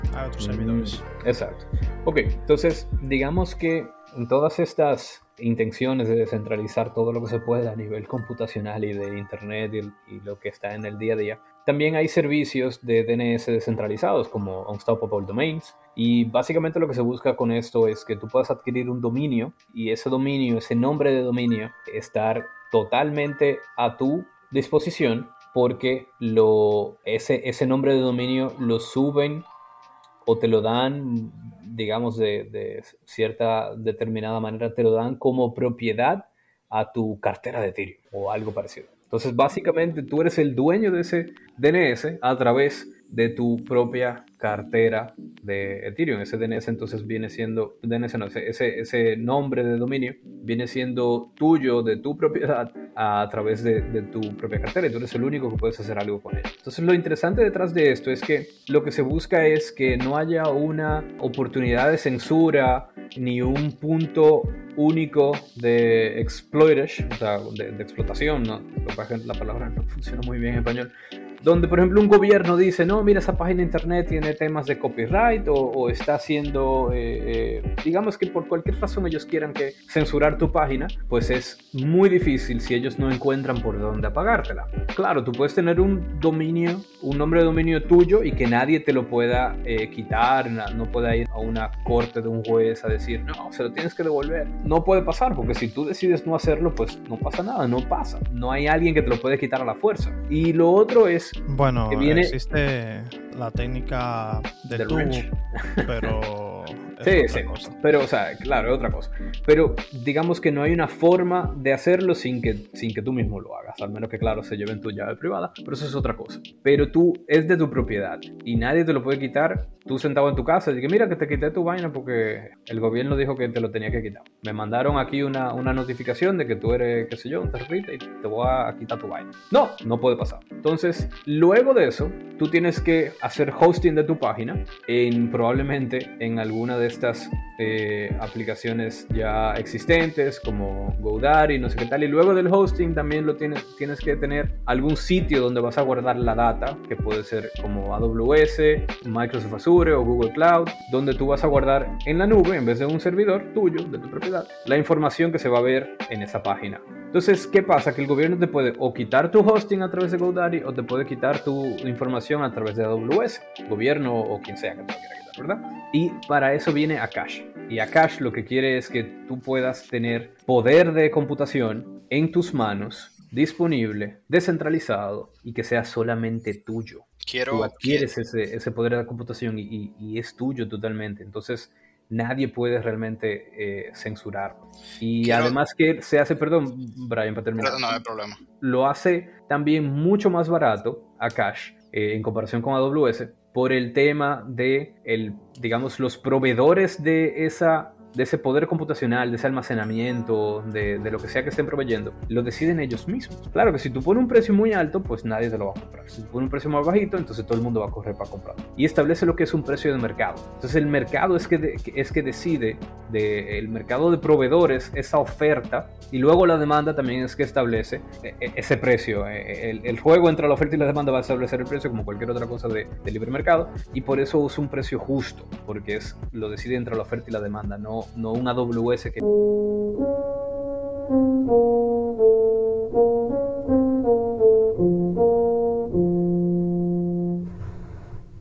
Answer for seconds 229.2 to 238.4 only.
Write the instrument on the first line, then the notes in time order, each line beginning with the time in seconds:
tuba
229.20 G#3
229.98 C#4
231.09 C4
231.47 A#3
232.16 A3
232.93 A#3
233.29 C#4
233.68 C4
234.03 A#3
234.38 A3
234.78 F3
235.16 A#3
235.92 F3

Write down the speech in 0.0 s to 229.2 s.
a otros mm, servidores. Exacto. Ok, entonces digamos que en todas estas intenciones de descentralizar todo lo que se puede a nivel computacional y de Internet y, lo que está en el día a día, también hay servicios de DNS descentralizados como Unstoppable Domains y básicamente lo que se busca con esto es que tú puedas adquirir un dominio y ese dominio, ese nombre de dominio, estar totalmente a tu disposición porque lo, ese, ese nombre de dominio lo suben o te lo dan, digamos, de, cierta determinada manera, te lo dan como propiedad a tu cartera de Ethereum o algo parecido. Entonces, básicamente, tú eres el dueño de ese DNS a través de tu propia cartera de Ethereum. Ese DNS entonces viene siendo, DNS no, ese, ese nombre de dominio viene siendo tuyo, de tu propiedad, a través de, de, tu propia cartera y tú eres el único que puedes hacer algo con él. Entonces lo interesante detrás de esto es que lo que se busca es que no haya una oportunidad de censura ni un punto único de exploitation, o sea, de, de explotación, ¿no? la palabra no funciona muy bien en español, donde por ejemplo un gobierno dice, no, mira, esa página de internet tiene temas de copyright o, está haciendo, eh, eh, digamos que por cualquier razón ellos quieran que censurar tu página, pues es muy difícil si ellos no encuentran por dónde apagártela. Claro, tú puedes tener un dominio, un nombre de dominio tuyo y que nadie te lo pueda eh, quitar, no pueda ir a una corte de un juez a decir, no, se lo tienes que devolver. No puede pasar, porque si tú decides no hacerlo, pues no pasa nada, no pasa. No hay alguien que te lo puede quitar a la fuerza. Y lo otro es bueno, existe la técnica del, del pero sí, sí. Pero, o sea, claro, es otra cosa. Pero digamos que no hay una forma de hacerlo sin que, sin que tú mismo lo hagas. Al menos que, claro, se lleven tu llave privada. Pero eso es otra cosa. Pero tú es de tu propiedad y nadie te lo puede quitar. Tú sentado en tu casa y que mira que te quité tu vaina porque el gobierno dijo que te lo tenía que quitar. Me mandaron aquí una, una notificación de que tú eres, qué sé yo, un terrorista y te voy a quitar tu vaina. No, no puede pasar. Entonces, luego de eso, tú tienes que hacer hosting de tu página en probablemente en alguna de estas eh, aplicaciones ya existentes como GoDaddy, no sé qué tal. Y luego del hosting también lo tienes, tienes que tener algún sitio donde vas a guardar la data, que puede ser como AWS, Microsoft Azure o Google Cloud, donde tú vas a guardar en la nube, en vez de un servidor tuyo, de tu propiedad, la información que se va a ver en esa página. Entonces, ¿qué pasa? Que el gobierno te puede o quitar tu hosting a través de GoDaddy o te puede quitar tu información a través de AWS, gobierno o quien sea que te quiera ¿verdad? Y para eso viene Akash. Y Akash lo que quiere es que tú puedas tener poder de computación en tus manos, disponible, descentralizado y que sea solamente tuyo. Quiero, tú adquieres ese, ese, poder de computación y, y, es tuyo totalmente. Entonces, nadie puede realmente eh, censurar. Y además que se hace, perdón, Brian, para terminar. No, hay problema. Lo hace también mucho más barato Akash eh, en comparación con AWS por el tema de, el, digamos, los proveedores de esa de ese poder computacional, de ese almacenamiento, de, de, lo que sea que estén proveyendo, lo deciden ellos mismos. Claro que si tú pones un precio muy alto, pues nadie te lo va a comprar. Si tú pones un precio más bajito, entonces todo el mundo va a correr para comprarlo. Y establece lo que es un precio de mercado. Entonces el mercado es que, es que decide, de, el mercado de proveedores, esa oferta, y luego la demanda también es que establece e, e, ese precio. E, el, el juego entre la oferta y la demanda va a establecer el precio como cualquier otra cosa de, de libre mercado, y por eso usa un precio justo, porque es lo decide entre la oferta y la demanda, no, no un AWS que